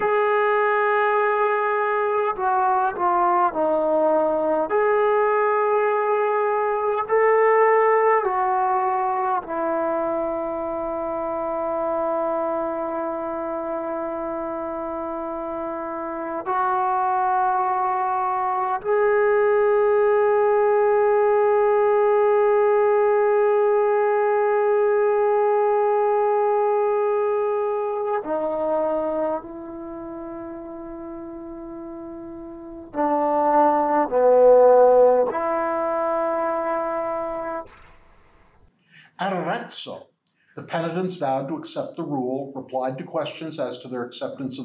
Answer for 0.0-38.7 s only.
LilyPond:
\new Staff \with { instrumentName = "trombone" } { \time 4/4 \tempo 4 = 51 gis'2 fis'8 f'8 dis'4 | gis'2 a'4 fis'4 | e'1~ | e'2 fis'2 |
gis'1~ | gis'1 | dis'4 e'2. | d'4 b4 e'2 | }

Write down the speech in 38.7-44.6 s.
Arezzo, the penitents vowed to accept the rule, replied to questions as to their acceptance of